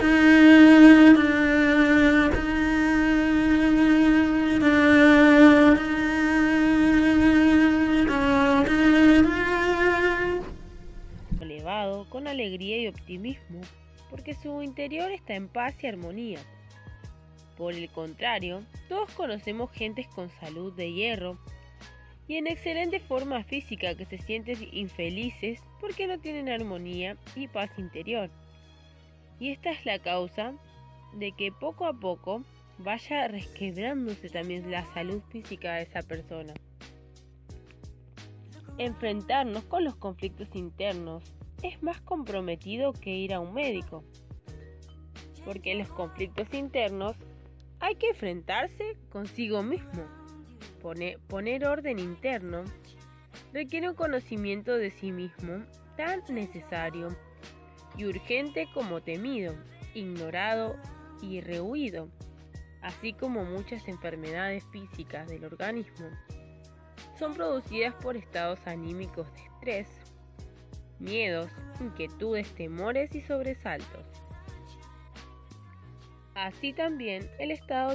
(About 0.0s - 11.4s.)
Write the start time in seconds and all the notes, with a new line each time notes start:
0.00 D#4
1.15 D4
2.34 D#4
4.61 D4
5.76 D#4
8.08 C#4
8.67 D#4
9.24 F4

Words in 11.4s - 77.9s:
elevado, con alegría y optimismo, porque su interior está en paz y armonía. Por el contrario, todos conocemos gentes con salud de hierro y en excelente forma física que se sienten infelices porque no tienen armonía y paz interior. Y esta es la causa de que poco a poco vaya resquebrándose también la salud física de esa persona. Enfrentarnos con los conflictos internos es más comprometido que ir a un médico, porque los conflictos internos hay que enfrentarse consigo mismo poner orden interno requiere un conocimiento de sí mismo tan necesario y urgente como temido, ignorado y rehuido, así como muchas enfermedades físicas del organismo, son producidas por estados anímicos de estrés, miedos, inquietudes, temores y sobresaltos. Así también el estado